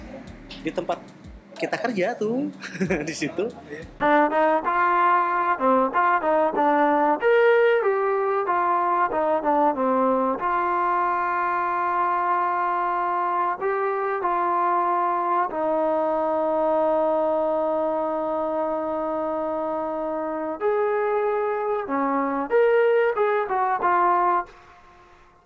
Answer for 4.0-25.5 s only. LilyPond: \new Staff \with { instrumentName = "trombone" } { \time 4/4 \tempo 4 = 94 d'8 dis'8 f'4. c'8 f'8 dis'8 | d'4 ais'4 g'4 f'4 | dis'8 d'8 c'4 f'2~ | f'2. g'4 |
f'2 dis'2~ | dis'1~ | dis'2 gis'2 | cis'4 ais'4 gis'8 fis'8 f'4 | }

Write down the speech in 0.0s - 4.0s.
di tempat kita kerja tuh di situ